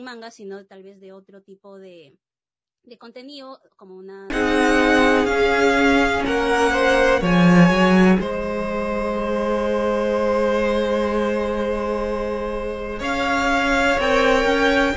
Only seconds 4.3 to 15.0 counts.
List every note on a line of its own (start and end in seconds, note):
4.30 5.25 C4
4.30 5.27 D#4
4.30 6.26 G#4
4.30 5.26 F#5
5.25 6.21 C#4
5.25 7.22 C#4
5.25 6.22 F5
6.25 7.21 A#3
6.25 6.71 A#4
6.25 7.22 F#5
6.71 7.20 C5
7.20 7.69 F3
7.20 13.99 G#4
7.20 8.17 C#5
7.20 8.21 G#5
7.69 8.17 F#3
8.19 13.00 G#3
8.19 12.99 C5
8.19 13.02 D#5
12.99 13.97 C#4
12.99 14.92 C#5
12.99 13.99 F5
13.98 14.44 C4
13.98 14.96 A#4
13.98 14.96 G5
14.44 14.93 C#4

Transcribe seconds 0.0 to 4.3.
manga, sino tal vez de otro tipo de, de contenido, como una